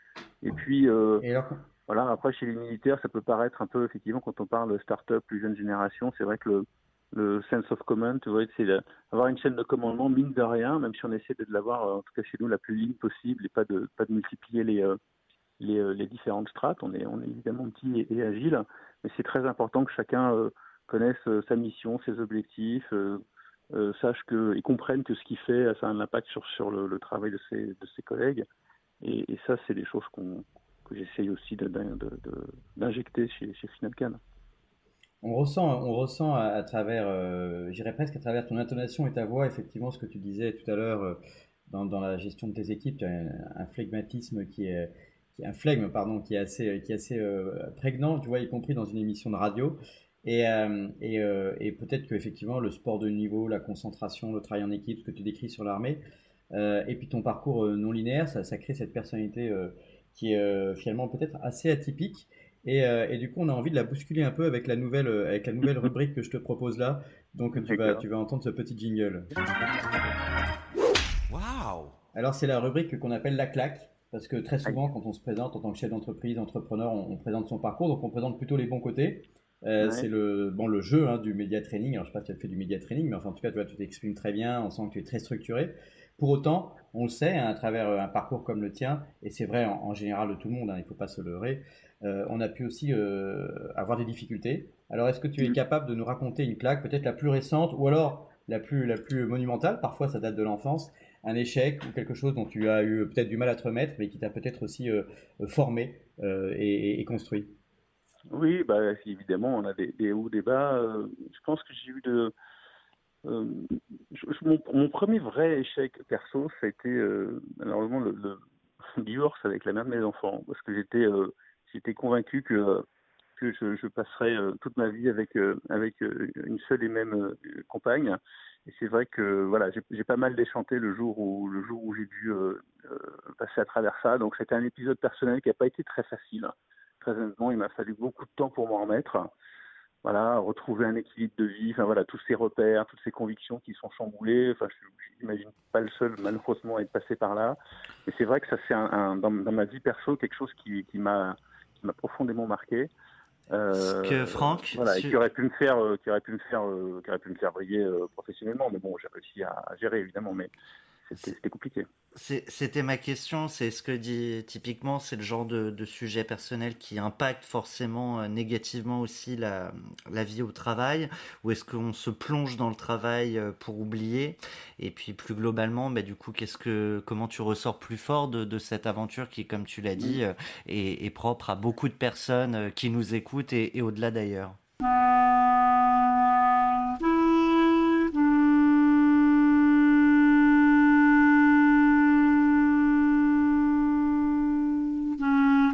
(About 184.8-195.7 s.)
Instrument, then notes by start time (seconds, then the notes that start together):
clarinet
184.80 B3
187.00 E4
188.12 D4
195.18 C#4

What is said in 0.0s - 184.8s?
Et puis euh, voilà, après chez les militaires, ça peut paraître un peu effectivement quand on parle start-up, plus jeune génération, c'est vrai que le, le sense of command, tu vois, c'est avoir une chaîne de commandement mine de rien, même si on essaie de l'avoir en tout cas chez nous la plus ligne possible et pas de pas de multiplier les euh, les, les, différentes strates. On est on est évidemment petit et, agile, mais c'est très important que chacun connaisse sa mission, ses objectifs, euh, sachent que comprennent que ce qu'il fait, a un impact sur sur le, travail de ses de ses collègues. Et, ça, c'est des choses que j'essaye aussi d'injecter chez chez Finalcan. On ressent, on ressent à, travers, euh, j'irais presque à travers ton intonation et ta voix, effectivement, ce que tu disais tout à l'heure euh, dans, dans, la gestion de tes équipes, un, un flegmatisme qui est, un flegme, pardon, qui est assez, qui est assez euh, prégnant, tu vois, y compris dans une émission de radio. Et, euh, et, euh, et peut-être que effectivement le sport de niveau, la concentration, le travail en équipe, ce que tu décris sur l'armée, euh, et puis ton parcours euh, non linéaire, ça, ça crée cette personnalité euh, qui est finalement peut-être assez atypique. Et, et, du coup, on a envie de la bousculer un peu avec la nouvelle, avec la nouvelle rubrique que je te propose là. Donc, tu vas, tu vas entendre ce petit jingle. Waouh Alors, c'est la rubrique qu'on appelle la claque. Parce que très souvent, quand on se présente en tant que chef d'entreprise, entrepreneur, on, on, présente son parcours, donc on présente plutôt les bons côtés. Euh, C'est le bon le jeu hein, du média training. Alors je sais pas si tu as fait du média training, mais enfin en tout cas tu vois, tu t'exprimes très bien. On sent que tu es très structuré. Pour autant, on le sait hein, à travers euh, un parcours comme le tien, et c'est vrai en, général de tout le monde. Hein, il faut pas se leurrer. Euh, on a pu aussi euh, avoir des difficultés. Alors est-ce que tu es mm. capable de nous raconter une claque, peut-être la plus récente, ou alors la plus la plus monumentale? Parfois ça date de l'enfance, un échec ou quelque chose dont tu as eu peut-être du mal à te remettre, mais qui t'a peut-être aussi euh, formé et, et construit. Oui, bah, évidemment, on a des, hauts, des bas. Euh, je pense que j'ai eu de. Euh, mon, mon, premier vrai échec perso, ça a été euh, malheureusement le, le, divorce avec la mère de mes enfants, parce que j'étais euh, j'étais convaincu que je, passerais euh, toute ma vie avec avec une seule et même compagne. Et c'est vrai que voilà, j'ai pas mal déchanté le jour où le jour où j'ai dû passer à travers ça. Donc c'était un épisode personnel qui n'a pas été très facile très honnêtement, il m'a fallu beaucoup de temps pour m'en remettre. voilà, retrouver un équilibre de vie, enfin voilà, tous ces repères, toutes ces convictions qui sont chamboulées. Enfin, je n'imagine pas le seul, malheureusement, à être passé par là. Et c'est vrai que ça, c'est un, dans, dans, ma vie perso quelque chose qui, qui m'a profondément marqué. Euh, que Franck, voilà, et qui aurait pu me faire, euh, qui aurait pu me faire, euh, qui aurait pu me faire briller professionnellement. Mais bon, j'ai réussi à, à, gérer évidemment, mais c'était compliqué. C'était ma question, c'est ce que dit typiquement, c'est le genre de, de, sujet personnel qui impacte forcément euh, négativement aussi la, la vie au travail, ou est-ce qu'on se plonge dans le travail euh, pour oublier? Et puis plus globalement, bah, du coup, qu'est-ce que, comment tu ressors plus fort de, de cette aventure qui, comme tu l'as dit, euh, est, est, propre à beaucoup de personnes qui nous écoutent et, et au-delà d'ailleurs?